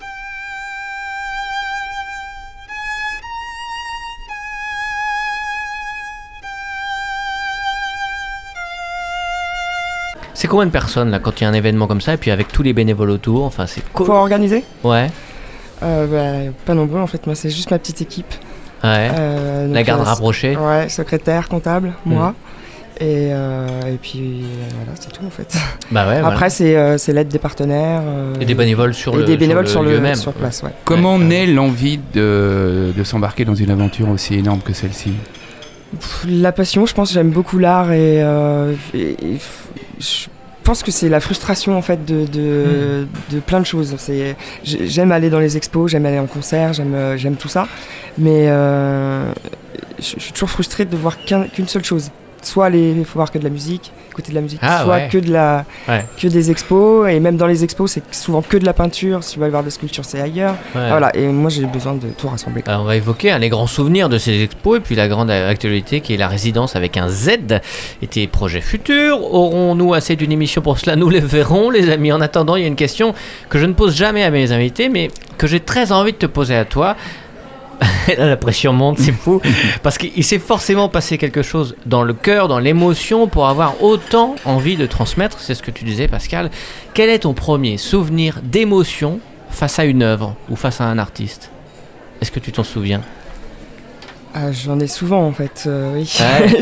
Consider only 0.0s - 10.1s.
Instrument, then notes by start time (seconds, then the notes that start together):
violin
0.00 G5
2.67 G#5
3.21 A#5
4.28 G#5
6.41 G5
8.55 F5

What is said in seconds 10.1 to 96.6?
C'est combien de personnes là quand il y a un événement comme ça et puis avec tous les bénévoles autour Enfin, c'est Pour cool. organiser? Ouais, euh, bah, Pas nombreux en fait, moi c'est juste ma petite équipe. Ouais. Euh, donc, La garde euh, rapprochée. Ouais, secrétaire, comptable, moi. Et, euh, et puis euh, voilà, c'est tout en fait. Bah ouais. voilà. Après, c'est euh, c'est l'aide des partenaires. euh, Et des bénévoles sur et le des bénévoles sur le, lieu même. sur place, ouais. Comment Ouais, naît l'envie de, de s'embarquer dans une aventure aussi énorme que celle-ci? Pff, La passion, je pense, j'aime beaucoup l'art et, euh, et- et f- je pense que c'est la frustration en fait de, de, de plein de choses. J'aime aller dans les expos, j'aime aller en concert, j'aime euh, j'aime tout ça, mais euh, je suis toujours frustré de voir qu'un- qu'une seule chose. Soit il faut voir que de la musique, écouter de la musique, Ah, soit ouais. que de la Ouais. que des expos et même dans les expos c'est souvent que de la peinture. Si tu vas voir des sculptures, c'est ailleurs. Ouais. Voilà. Et moi j'ai besoin de tout rassembler. Alors, on va évoquer hein, les grands souvenirs de ces expos et puis la grande actualité qui est la résidence avec un Z et tes projets futurs. Aurons-nous assez d'une émission pour cela? Nous les verrons, les amis. En attendant, il y a une question que je ne pose jamais à mes invités, mais que j'ai très envie de te poser à toi. Là, la pression monte, c'est fou. Parce qu'il s'est forcément passé quelque chose dans le cœur, dans l'émotion, pour avoir autant envie de transmettre. C'est ce que tu disais, Pascal. Quel est ton premier souvenir d'émotion face à une œuvre ou face à un artiste? Est-ce que tu t'en souviens? Ah, J'en ai souvent en fait. euh, oui. Ouais,